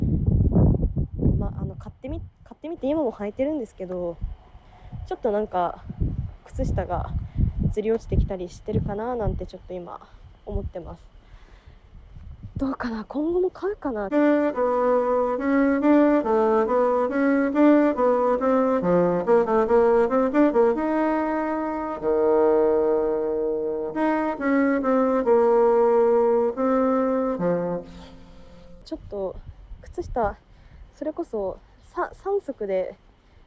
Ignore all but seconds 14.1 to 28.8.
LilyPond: \new Staff \with { instrumentName = "bassoon" } { \time 4/4 \tempo 4 = 140 d'4 b2 cis'4 | d'4 a4 b4 cis'4 | d'4 b4 c'4 f4 | ais8 a8 ais4 c'8 d'8 ais8 dis'8~ |
dis'2~ dis'8 dis4.~ | dis2. dis'4 | cis'4 c'4 ais2~ | ais4 c'2 f4 | }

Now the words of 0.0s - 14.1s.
まあ、あの買ってみ買ってみて今も履いてるんですけどちょっとなんか靴下がずり落ちてきたりしてるかななんてちょっと今思ってます。どうかな？今後も買うかな？